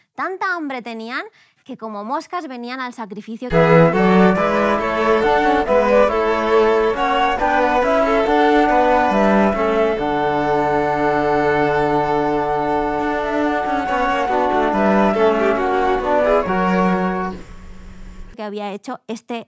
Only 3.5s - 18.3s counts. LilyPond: <<
  \new Staff \with { instrumentName = "flute" } { \time 4/4 \tempo 4 = 139 e''4 d''2 cis''4 | fis''4 e''8 d''8 cis''2 | fis''4 g''8 fis''8 e''4 fis''4~ | fis''4 e''2 fis''4~ |
fis''1~ | fis''2~ fis''8 e''8 fis''4~ | fis''2 e''2 | fis''4 d''4 cis''2 | }
  \new Staff \with { instrumentName = "violin" } { \time 4/4 gis'4 a'4 b'4 a'4~ | a'4 b'4 a'2 | cis''4 b'4. a'4. | b'2 a'2~ |
a'1~ | a'1 | cis''4 fis'4 b'4 a'8 g'8 | fis'4. gis'8 ais'2 | }
  \new Staff \with { instrumentName = "trombone" } { \time 4/4 b4 fis'4 e'2 | d'8 cis'8 b4 e'2 | cis'4 d'4 e'4 d'4~ | d'2 cis'4 d'4~ |
d'1~ | d'1 | cis'4 d'2 cis'4~ | cis'4 d'8 e'8 fis'2 | }
  \new Staff \with { instrumentName = "cello" } { \time 4/4 e4 fis4 gis4 a4 | d'4 gis4 a2 | ais4 b4 cis'4 d'4 | b4 g4 a4 d4~ |
d1~ | d2 d'4. cis'8 | b8 ais8 b8 a8 g4 a4 | ais4 b4 fis2 | }
>>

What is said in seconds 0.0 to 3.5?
Tanta hambre tenían que como moscas venían al sacrificio